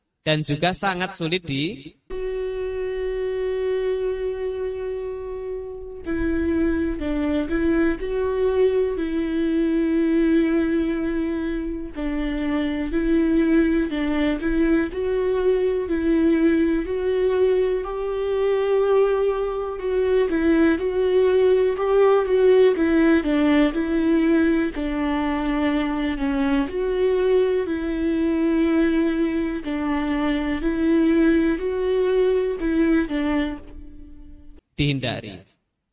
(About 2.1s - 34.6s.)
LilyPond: \new Staff \with { instrumentName = "viola" } { \time 4/4 \tempo 4 = 61 fis'1 | e'4 d'8 e'8 fis'4 e'4~ | e'2 d'4 e'4 | d'8 e'8 fis'4 e'4 fis'4 |
g'2 fis'8 e'8 fis'4 | g'8 fis'8 e'8 d'8 e'4 d'4~ | d'8 cis'8 fis'4 e'2 | d'4 e'4 fis'4 e'8 d'8 | }